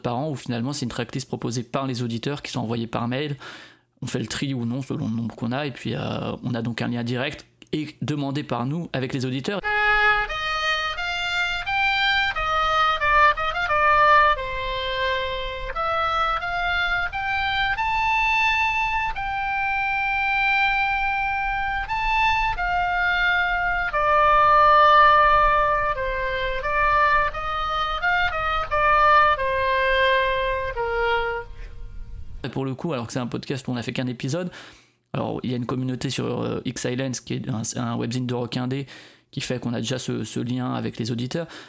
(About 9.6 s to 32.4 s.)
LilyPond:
\new Staff \with { instrumentName = "oboe" } { \time 4/4 \tempo 4 = 88 gis'4 dis''4 f''4 g''4 | dis''4 d''8 dis''16 f''16 d''4 c''4~ | c''4 e''4 f''4 g''4 | a''2 g''2~ |
g''2 a''4 f''4~ | f''4 d''2. | c''4 d''4 dis''4 f''8 dis''8 | d''4 c''2 ais'4 | }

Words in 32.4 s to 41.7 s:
Et pour le coup, alors que c'est un podcast où on n'a fait qu'un épisode, alors il y a une communauté sur euh, X-Islands qui est un, un webzine de rock indé qui fait qu'on a déjà ce, ce lien avec les auditeurs